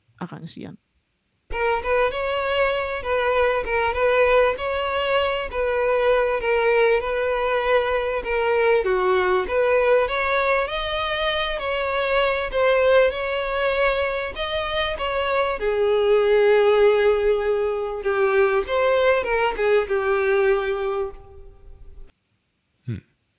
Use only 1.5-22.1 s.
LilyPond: \new Staff \with { instrumentName = "violin" } { \time 4/4 \tempo 4 = 98 ais'8 b'8 cis''4. b'4 ais'8 | b'4 cis''4. b'4. | ais'4 b'2 ais'4 | fis'4 b'4 cis''4 dis''4~ |
dis''8 cis''4. c''4 cis''4~ | cis''4 dis''4 cis''4 gis'4~ | gis'2. g'4 | c''4 ais'8 gis'8 g'2 | }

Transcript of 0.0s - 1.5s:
arrangieren.